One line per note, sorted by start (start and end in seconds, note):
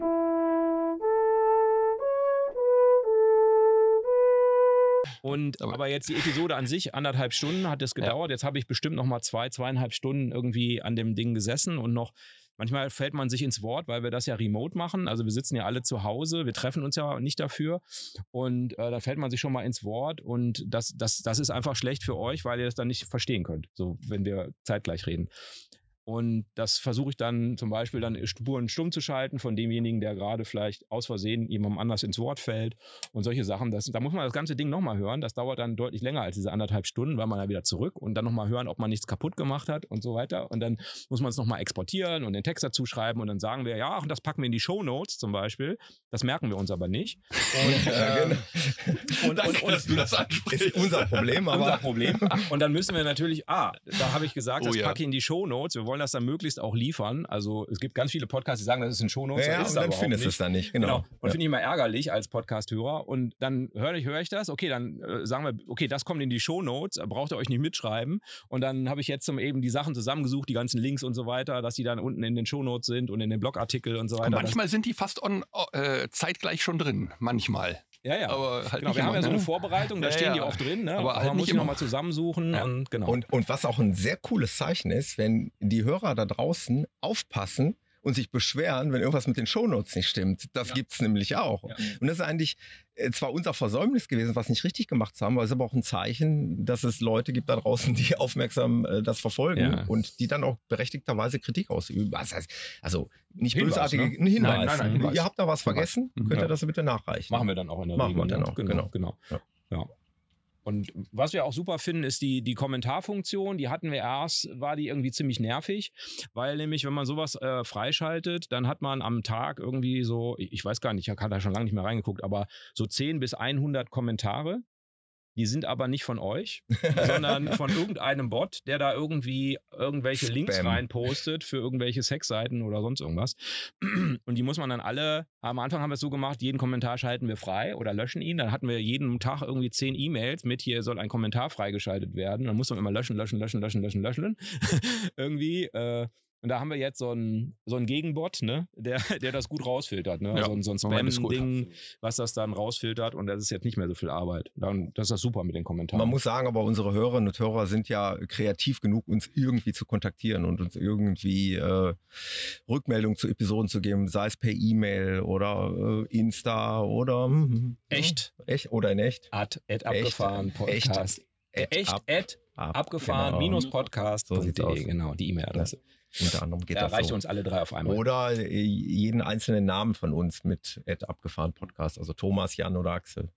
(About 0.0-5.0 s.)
0.00 1.00 E4
1.00 1.99 A4
1.99 2.49 C#5
2.54 3.03 B4
3.03 4.04 A4
4.04 5.04 B4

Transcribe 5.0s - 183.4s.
Und aber, aber, jetzt die Episode an sich, anderthalb Stunden hat es gedauert. Ja. Jetzt habe ich bestimmt noch mal zwei, zweieinhalb Stunden irgendwie an dem Ding gesessen und noch Manchmal fällt man sich ins Wort, weil wir das ja remote machen. Also wir sitzen ja alle zu Hause, wir treffen uns ja nicht dafür. Und äh, da fällt man sich schon mal ins Wort. Und das, das, das ist einfach schlecht für euch, weil ihr das dann nicht verstehen könnt, so wenn wir zeitgleich reden. Und das versuche ich dann zum Beispiel dann Spuren stumm zu schalten von demjenigen, der gerade vielleicht aus Versehen jemandem anders ins Wort fällt und solche Sachen. Das, da muss man das ganze Ding nochmal hören. Das dauert dann deutlich länger als diese anderthalb Stunden, weil man dann wieder zurück und dann nochmal hören, ob man nichts kaputt gemacht hat und so weiter. Und dann muss man es nochmal exportieren und den Text dazu schreiben und dann sagen wir, ja, und das packen wir in die Show Notes zum Beispiel. Das merken wir uns aber nicht. Und, äh, und, das, und, und, dass du das ansprichst. Ist unser Problem, aber. Unser Problem. Und dann müssen wir natürlich, ah, da habe ich gesagt, oh, das ja. packe ich in die Show Notes. Wir wollen wollen das dann möglichst auch liefern. Also es gibt ganz viele Podcasts, die sagen, das ist ein Shownotes. Ja, ja und dann findest du es dann nicht. Genau. genau. Und ja. finde ich immer ärgerlich als Podcast-Hörer. Und dann höre ich, höre ich das. Okay, dann äh, sagen wir, okay, das kommt in die Shownotes. Braucht ihr euch nicht mitschreiben. Und dann habe ich jetzt zum eben die Sachen zusammengesucht, die ganzen Links und so weiter, dass die dann unten in den Shownotes sind und in den Blogartikel und so weiter. Und manchmal sind die fast on, äh, zeitgleich schon drin. Manchmal. Ja, ja. Aber halt genau, wir haben ja so eine ne? Vorbereitung, da ja, stehen ja. die auch drin, ne? aber, aber halt man muss die nochmal zusammensuchen ja. und genau. Und, und was auch ein sehr cooles Zeichen ist, wenn die Hörer da draußen aufpassen und sich beschweren, wenn irgendwas mit den Shownotes nicht stimmt. Das ja. gibt's nämlich auch. Ja. Und das ist eigentlich äh, zwar unser Versäumnis gewesen, was nicht richtig gemacht zu haben, aber es ist aber auch ein Zeichen, dass es Leute gibt da draußen, die aufmerksam äh, das verfolgen ja. und die dann auch berechtigterweise Kritik ausüben. Was heißt, also nicht Hinweis, bösartige ne? Hinweis. Nein, nein, nein, Hinweis. Ihr habt da was vergessen, mhm. könnt ihr das bitte nachreichen. Machen wir dann auch in der Machen Regel. Machen wir dann auch, genau. genau. genau. ja. Und was wir auch super finden, ist die, die Kommentarfunktion. Die hatten wir erst, war die irgendwie ziemlich nervig, weil nämlich, wenn man sowas äh, freischaltet, dann hat man am Tag irgendwie so, ich weiß gar nicht, ich habe da schon lange nicht mehr reingeguckt, aber so 10 bis 100 Kommentare. Die sind aber nicht von euch, sondern von irgendeinem Bot, der da irgendwie irgendwelche Spam. Links reinpostet für irgendwelche Sexseiten oder sonst irgendwas. Und die muss man dann alle, am Anfang haben wir es so gemacht, jeden Kommentar schalten wir frei oder löschen ihn. Dann hatten wir jeden Tag irgendwie zehn E-Mails mit, hier soll ein Kommentar freigeschaltet werden. Dann muss man immer löschen, löschen, löschen, löschen, löschen, löschen. irgendwie. Äh, und da haben wir jetzt so einen, so einen Gegenbot, ne, der, der das gut rausfiltert, ne? Ja, so, so ein Spam-Ding, was das dann rausfiltert und das ist jetzt nicht mehr so viel Arbeit. Dann, das ist das super mit den Kommentaren. Man muss sagen, aber unsere Hörerinnen und Hörer sind ja kreativ genug, uns irgendwie zu kontaktieren und uns irgendwie äh, Rückmeldungen zu Episoden zu geben, sei es per E-Mail oder äh, Insta oder hm, echt. Ja, echt oder in echt. Ad, ad abgefahren, Podcast. Echt, echt, ad, ab, abgefahren, genau. minus podcast. So genau, die E-Mail-Adresse. Unter anderem geht da das reicht so. uns alle drei auf einmal. Oder äh, jeden einzelnen Namen von uns mit Ed abgefahren Podcast. Also Thomas, Jan oder Axel.